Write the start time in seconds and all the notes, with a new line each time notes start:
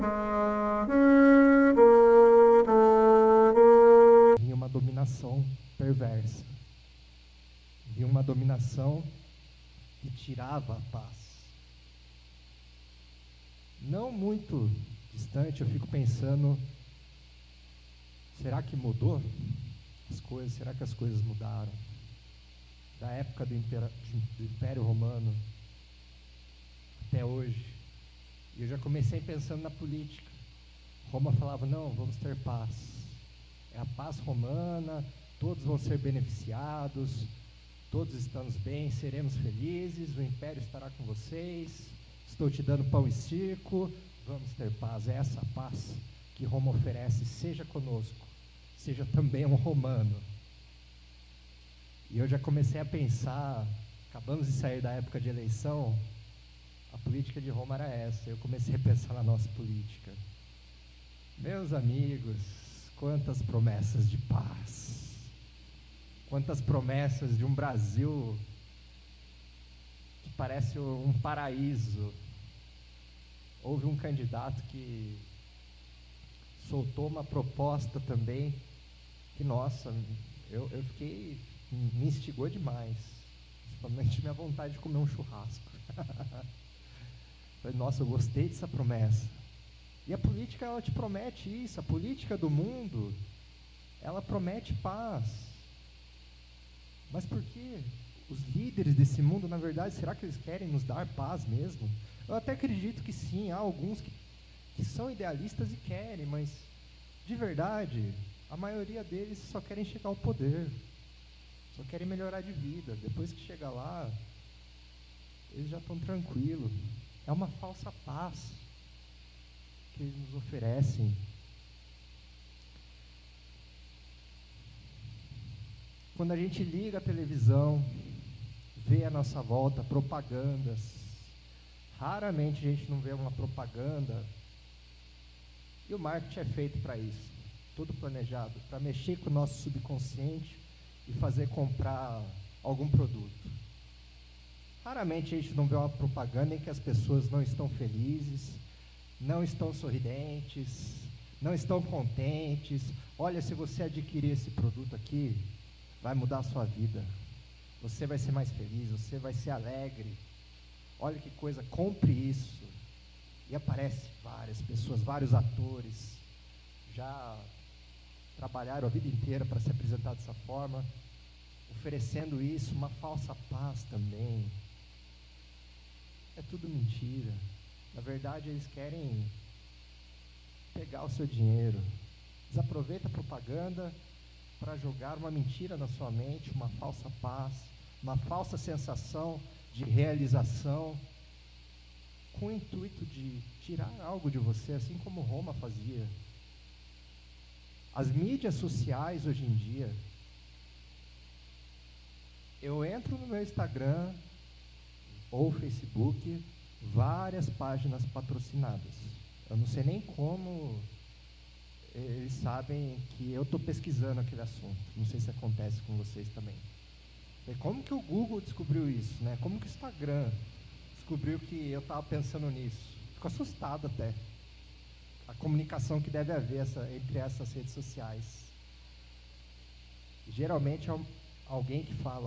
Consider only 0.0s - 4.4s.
0.00 G#3
0.86 C#4
1.75 A#3
2.66 A3
3.53 A#3